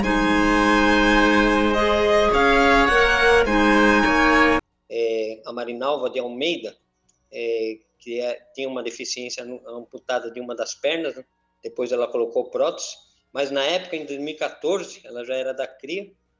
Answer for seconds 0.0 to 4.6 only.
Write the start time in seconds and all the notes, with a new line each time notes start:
0.00 G#3 D#4 C5 G#5
1.73 G#4 D#5
2.30 C#4 C#5 F5
2.86 A#3 A#4 F#5
3.45 G#3 D#4 C5 G#5
4.03 A#3 C#5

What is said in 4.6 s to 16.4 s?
É, a Marinalva de Almeida, é, que é, uma deficiência amputada de uma das pernas, né? Depois ela colocou prótese, mas na época, em 2014, ela já era da CRIA,